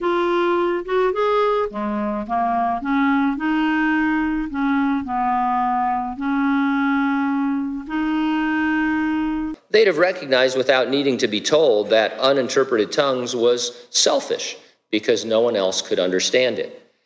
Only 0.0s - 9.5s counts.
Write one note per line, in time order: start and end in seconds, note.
0.00 0.84 F4
0.85 1.12 F#4
1.12 1.68 G#4
1.70 2.26 G#3
2.27 2.81 A#3
2.81 3.36 C#4
3.36 4.48 D#4
4.49 5.04 C#4
5.04 6.16 B3
6.17 7.85 C#4
7.87 9.54 D#4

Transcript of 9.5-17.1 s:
they'd have recognized without needing to be told that uninterpreted tongues was selfish because no one else could understand it.